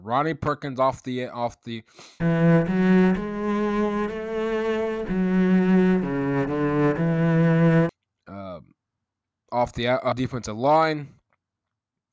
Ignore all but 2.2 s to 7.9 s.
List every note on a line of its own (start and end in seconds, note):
2.20 2.66 E3
2.67 3.15 F#3
3.15 4.09 G#3
4.09 5.04 A3
5.08 6.02 F#3
6.02 6.48 C#3
6.48 6.95 D3
6.97 7.89 E3